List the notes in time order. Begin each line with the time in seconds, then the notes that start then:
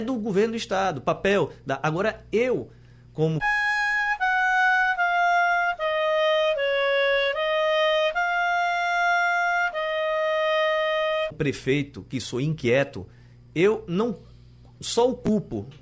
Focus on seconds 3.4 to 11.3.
3.40 G#5
4.19 F#5
4.96 F5
5.78 D#5
6.56 C#5
7.34 D#5
8.14 F5
9.72 D#5